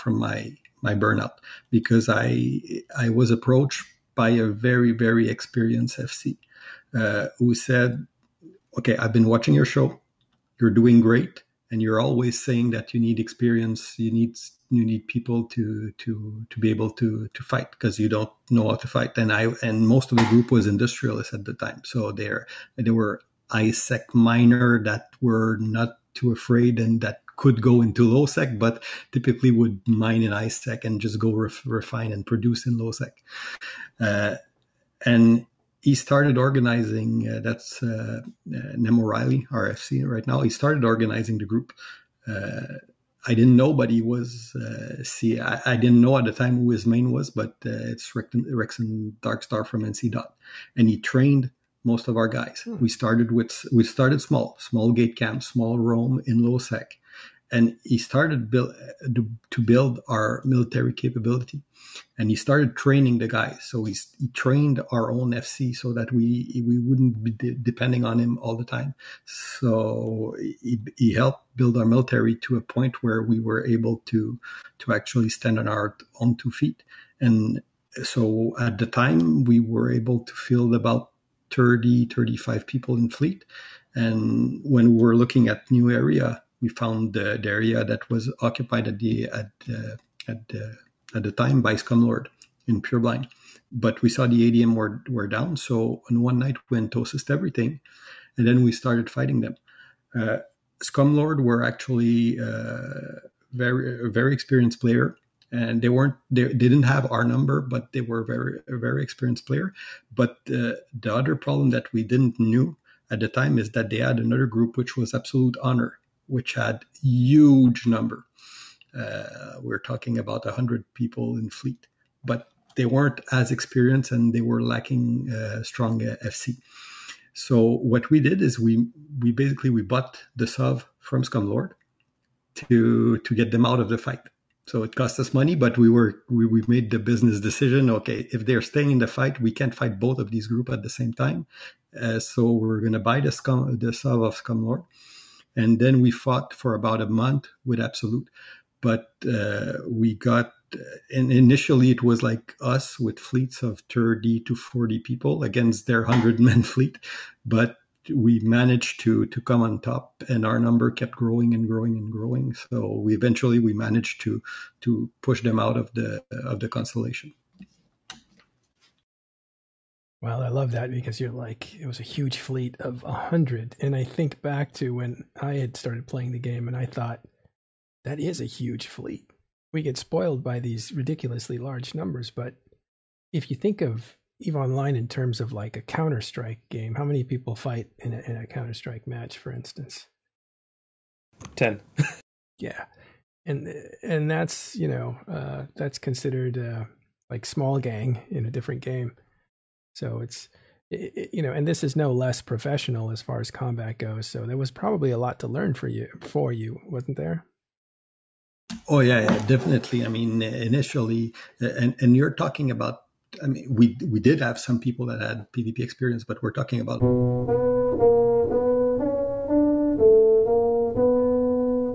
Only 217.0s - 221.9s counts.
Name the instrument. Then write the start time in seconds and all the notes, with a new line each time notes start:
tuba
217.00 B2
217.47 B3
217.98 A#3
218.49 B3
218.99 C#4
219.48 D4
219.98 A3
220.45 A#3
220.95 B3